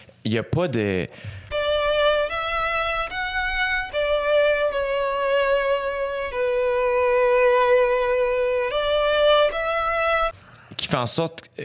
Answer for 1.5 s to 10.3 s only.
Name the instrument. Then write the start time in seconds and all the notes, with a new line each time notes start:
violin
1.51 D5
2.29 E5
3.10 F#5
3.93 D5
4.71 C#5
6.31 B4
8.70 D5
9.52 E5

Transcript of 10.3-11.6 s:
qui fait en sorte